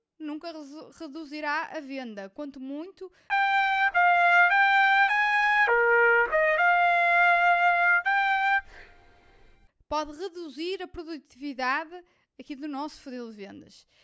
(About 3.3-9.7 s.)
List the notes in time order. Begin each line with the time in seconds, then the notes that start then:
3.30 G5
3.94 F5
4.50 G5
5.08 G#5
5.67 A#4
6.31 D#5
6.57 F5
8.04 G5